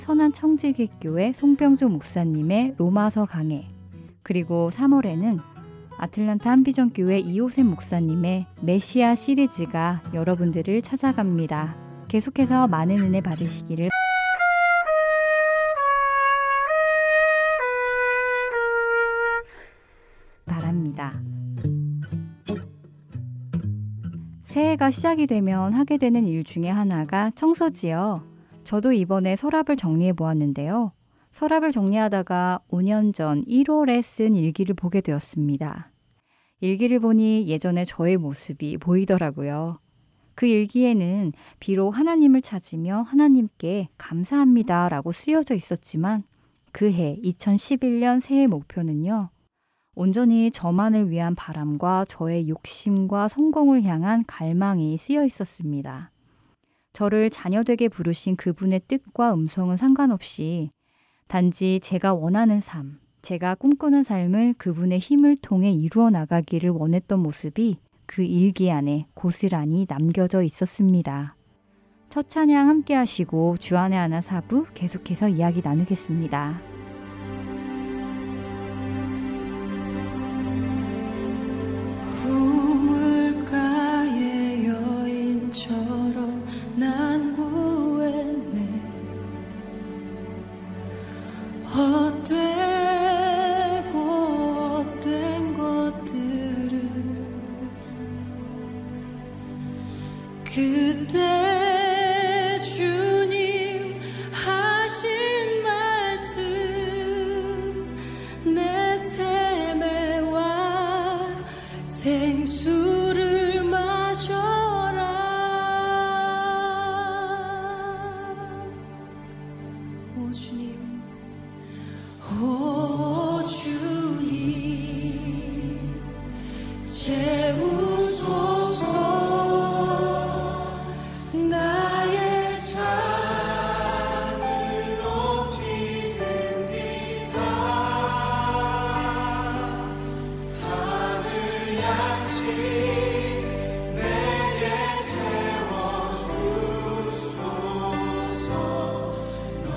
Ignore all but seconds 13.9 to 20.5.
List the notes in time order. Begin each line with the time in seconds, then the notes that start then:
13.90 F#5
14.38 F5
14.85 D#5
15.75 C#5
16.67 D#5
17.59 B4
18.52 A#4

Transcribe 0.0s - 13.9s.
선한 청지기교회 송병조 목사님의 로마서 강해, 그리고 3월에는 아틀란타 한비전교회 이호셉 목사님의 메시아 시리즈가 여러분들을 찾아갑니다. 계속해서 많은 은혜 받으시기를